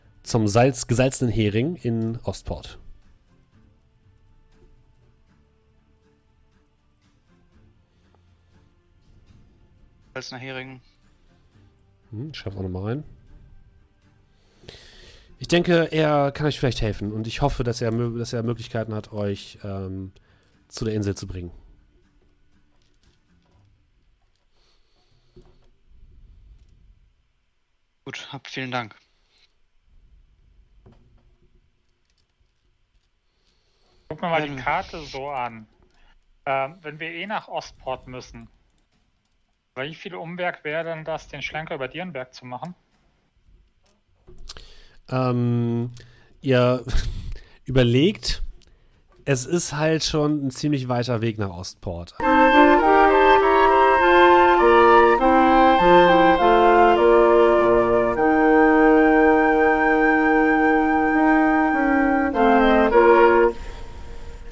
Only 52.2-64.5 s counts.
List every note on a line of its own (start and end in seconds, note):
52.20 52.51 C4
52.20 52.50 D#4
52.20 52.77 C5
52.20 52.81 A5
52.51 52.80 D4
52.51 52.82 F4
52.77 53.39 D#4
52.77 53.07 A#4
52.77 53.11 G5
52.84 53.98 G4
53.08 53.38 C5
53.08 53.41 A5
53.40 53.99 E4
53.40 53.69 C#5
53.40 54.01 A#5
53.69 54.57 C5
53.98 55.17 F4
53.98 54.60 F4
53.98 54.60 A5
54.57 55.18 A#3
54.57 55.17 D5
54.57 55.19 A#5
55.18 55.77 C4
55.18 55.78 E4
55.18 56.95 C5
55.18 55.78 G5
55.78 56.38 F3
55.78 56.07 F4
55.78 56.07 A5
56.07 56.36 E4
56.07 56.37 G5
56.37 56.97 A3
56.37 58.17 F4
56.37 56.96 F5
56.95 57.56 A#3
56.95 62.30 A#4
56.95 58.15 D5
57.58 58.15 A#2
58.15 61.12 D#3
58.15 62.33 D#4
58.15 62.31 G5
61.13 61.73 D#4
61.73 62.32 C#4
62.33 62.92 A3
62.33 62.91 C4
62.33 62.90 C5
62.33 62.60 F5
62.60 62.90 D#5
62.90 63.51 A#3
62.90 63.51 F4
62.90 63.50 A#4
62.90 63.50 C#5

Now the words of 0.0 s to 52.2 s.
zum Salz, gesalzenen Hering in Ostport. Salzner Hering. Hm, ich schreibe auch nochmal rein. Ich denke, er kann euch vielleicht helfen und ich hoffe, dass er, dass er Möglichkeiten hat, euch ähm, zu der Insel zu bringen. Gut, habt vielen Dank. Guck mir mal ähm, die Karte so an. Ähm, wenn wir eh nach Ostport müssen, wie viel Umwerk wäre denn das, den Schlenker über Dierenberg zu machen? Ähm, ihr überlegt, es ist halt schon ein ziemlich weiter Weg nach Ostport.